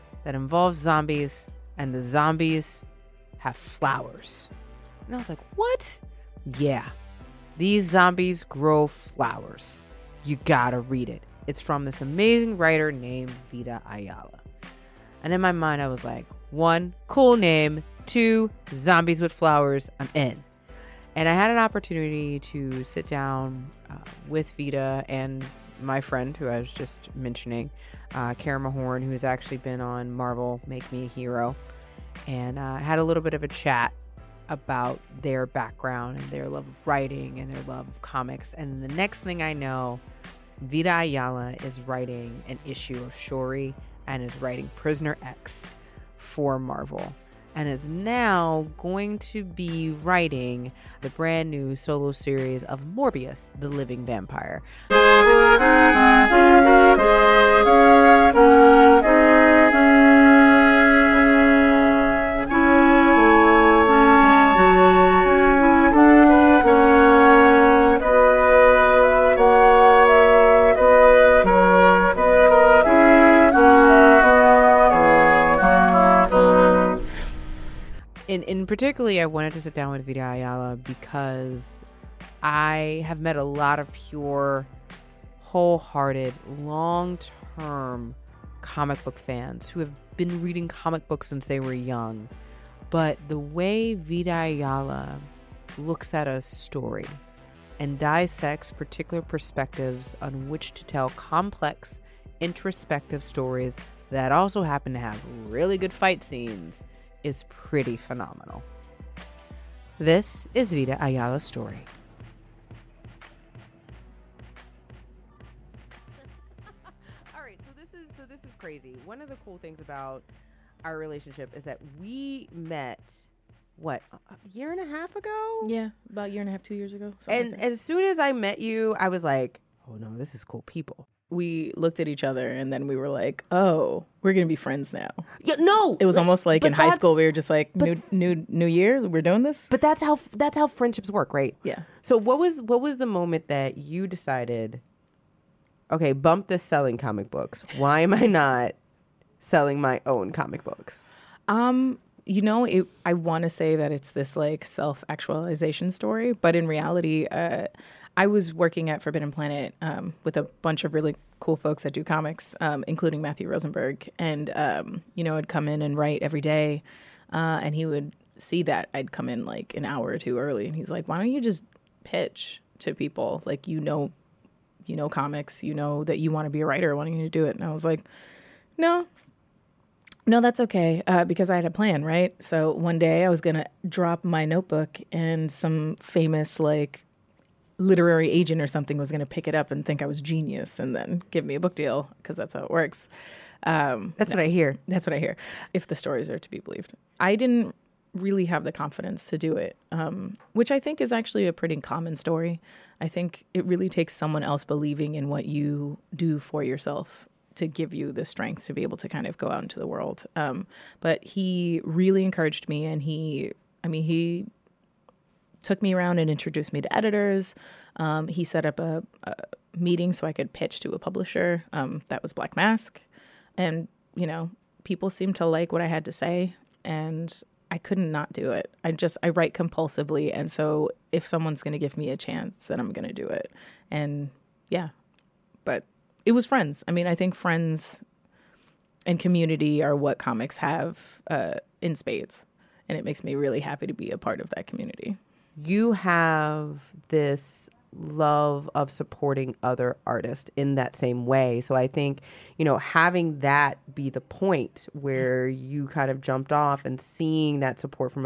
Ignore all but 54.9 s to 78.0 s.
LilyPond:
<<
  \new Staff \with { instrumentName = "flute" } { \time 4/4 \tempo 4 = 87 gis''4 fis''4 f''4 dis''4 | f''4 fis''4 dis''4 e''4~ | e''2. gis''4~ | gis''4 a''2 gis''4 |
fis''2. dis''4~ | dis''8 e''8 fis''4 e''4 dis''4 | cis''4 dis''4 e''4 fis''8 e''8 | dis''4 cis''2 b'4 | }
  \new Staff \with { instrumentName = "oboe" } { \time 4/4 c''8 ais'8 gis'4. ais'8 c''4 | cis''4 ais'4 gis'2~ | gis'2. cis''4~ | cis''1 |
a'8 b'8 cis''2 b'4~ | b'4 cis''2 b'4 | ais'4 b'8 ais'8 gis'4 fis'4~ | fis'4 gis'4 fis'8 e'8 dis'4 | }
  \new Staff \with { instrumentName = "clarinet" } { \time 4/4 gis'4 dis'8 c'8 f'8 fis'8 gis'4~ | gis'4 cis'4 dis'4 cis'4~ | cis'2. e'4~ | e'4 cis'4 fis'4. e'8 |
d'4 cis'2 fis'4~ | fis'1~ | fis'2 e'4 cis'4 | b2 ais4 fis4 | }
  \new Staff \with { instrumentName = "bassoon" } { \time 4/4 gis8 ais8 c'8 gis8 cis'4 gis4 | cis'4 ais4 c'4 cis'4~ | cis'4 cis2 cis'4 | a4. gis8 fis4 cis'4 |
d'4 ais2 b4~ | b4 ais2 b4 | fis4 b4 cis'4 ais4 | b4 e4 fis4 b,4 | }
>>